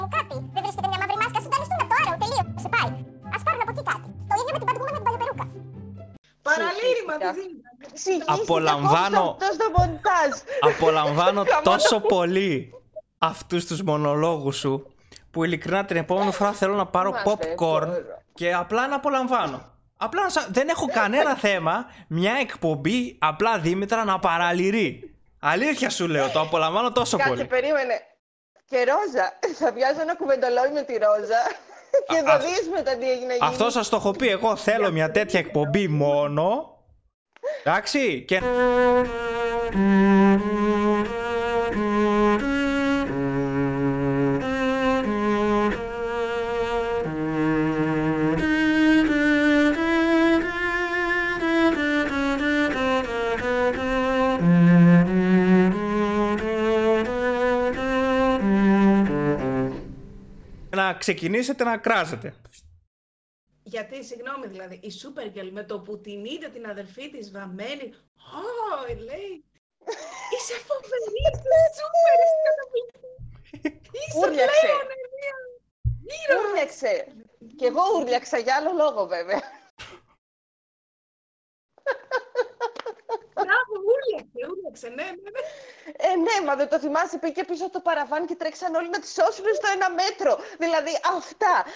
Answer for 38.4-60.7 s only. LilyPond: \new Staff \with { instrumentName = "cello" } { \time 4/4 \tempo 4 = 90 b4 ais4 g4 gis4 | ais4 gis4 cis'4 cis4~ | cis4 c'4 gis4 ais4~ | ais4 dis2 dis'4 |
d'4 e'4 f'4. e'8 | d'8 cis'8 d'8 c'8 ais8 b8 c'4 | f4 fis4 gis4 a4 | b4 c'4 g4 d8 c8 | }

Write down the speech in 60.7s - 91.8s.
να ξεκινήσετε να κράζετε. Γιατί, συγγνώμη δηλαδή, η Supergirl με το που την είδε την αδερφή της βαμμένη, Ω, λέει, είσαι φοβερή, είσαι σούπερ, είσαι καταπληκτική. Είσαι Ούρλιαξε. πλέον μια ήρωα. Ούρλιαξε. Και εγώ ούρλιαξα για άλλο λόγο βέβαια. Μπράβο, ούρλιαξε, ούρλιαξε, ναι, ναι, ναι. Ε, ναι, μα δεν το θυμάσαι. Πήγε πίσω από το παραβάν και τρέξαν όλοι να τη σώσουν στο ένα μέτρο. Δηλαδή αυτά.